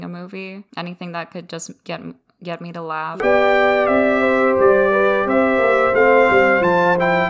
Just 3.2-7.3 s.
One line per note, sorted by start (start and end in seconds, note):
3.20 3.88 B3
3.20 5.93 G4
3.20 4.21 D5
3.20 3.86 G5
3.86 4.56 C4
3.86 4.54 E5
4.21 4.89 C5
4.59 5.25 G3
4.59 5.28 D5
4.91 5.25 B4
5.25 5.58 C4
5.25 7.30 C5
5.25 5.95 E5
5.58 5.92 A#3
5.93 6.28 A3
5.93 6.60 C4
5.93 6.62 F5
6.30 6.60 G3
6.60 7.28 F3
6.60 6.94 F4
6.60 6.97 A5
6.98 7.30 E4
6.98 7.30 G5